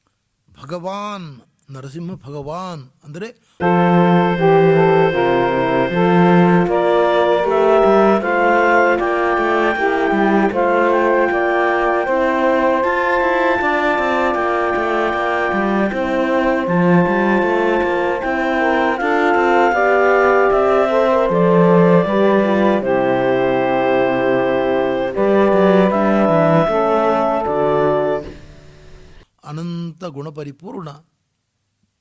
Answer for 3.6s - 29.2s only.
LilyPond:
<<
  \new Staff \with { instrumentName = "clarinet" } { \time 4/4 \tempo 4 = 78 c''1 | d''4 e''4 f''4 g''4~ | g''4 f''8 g''2~ g''8 | a''2 g''2~ |
g''4 a''2 g''4 | f''2 e''4 d''4~ | d''4 c''2. | d''4 e''2 d''4 | }
  \new Staff \with { instrumentName = "saxophone" } { \time 4/4 a'4 g'8 a'8 ais'4 a'4 | ais'2 c''4 d''4 | g'4 c''4 d''4 c''4~ | c''4 d''2. |
c''2.~ c''8 ais'8 | a'4 d''4. c''4. | b'4 g'2. | b'2 a'2 | }
  \new Staff \with { instrumentName = "horn" } { \time 4/4 f'4 g'4 f'8 e'8 f'4~ | f'4 g'4 f'2 | e'4 f'2 e'4 | f'1 |
e'4 f'2 e'4 | f'4 g'4. a'16 ais'16 a'4 | g'8 f'8 e'2. | g'4 d'4 cis'4 fis'4 | }
  \new Staff \with { instrumentName = "cello" } { \time 4/4 f4 e4 c4 f4 | ais4 a8 g8 a4 ais8 a8 | ais8 g8 a4 ais4 c'4 | f'8 e'8 d'8 c'8 ais8 a8 ais8 g8 |
c'4 f8 g8 a8 ais8 c'4 | d'8 c'8 b4 c'4 f4 | g4 c2. | g8 fis8 g8 e8 a4 d4 | }
>>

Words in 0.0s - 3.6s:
ಭಗವಾನ್, ನರಸಿಂಹ ಭಗವಾನ್, ಅಂದರೆ